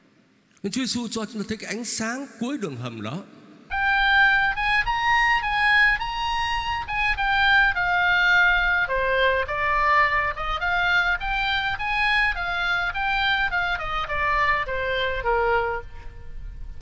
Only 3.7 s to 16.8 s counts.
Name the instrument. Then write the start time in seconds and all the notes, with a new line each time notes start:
oboe
3.70 G5
4.55 G#5
4.85 A#5
5.42 G#5
5.99 A#5
6.87 G#5
7.17 G5
7.75 F5
8.88 C5
9.47 D5
10.36 D#5
10.60 F5
11.20 G5
11.78 G#5
12.35 F5
12.94 G5
13.51 F5
13.78 D#5
14.08 D5
14.66 C5
15.23 A#4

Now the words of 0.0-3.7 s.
nên Chúa Giêsu cho chúng ta thấy cái ánh sáng cuối đường hầm đó